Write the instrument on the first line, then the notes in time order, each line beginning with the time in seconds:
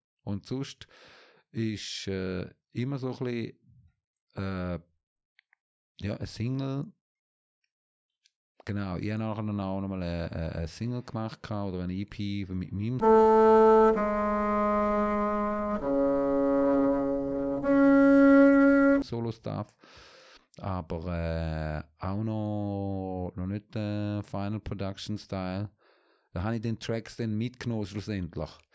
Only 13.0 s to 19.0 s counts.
bassoon
13.00 A3
13.94 G#3
15.80 C#3
17.61 C#4